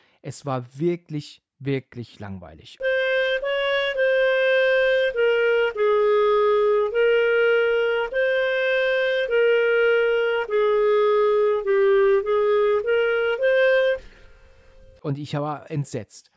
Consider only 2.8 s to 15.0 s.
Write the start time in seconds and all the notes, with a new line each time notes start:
2.80 C5
3.41 C#5
3.95 C5
5.13 A#4
5.75 G#4
6.91 A#4
8.11 C5
9.28 A#4
10.48 G#4
11.64 G4
12.23 G#4
12.83 A#4
13.38 C5